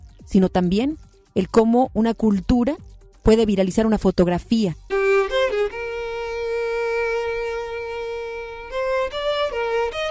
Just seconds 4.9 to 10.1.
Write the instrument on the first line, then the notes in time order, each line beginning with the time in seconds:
violin
4.90 G4
5.30 C5
5.49 G#4
5.71 A#4
8.70 C5
9.11 D5
9.51 A#4
9.91 D#5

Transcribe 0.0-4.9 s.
sino también el cómo una cultura puede viralizar una fotografía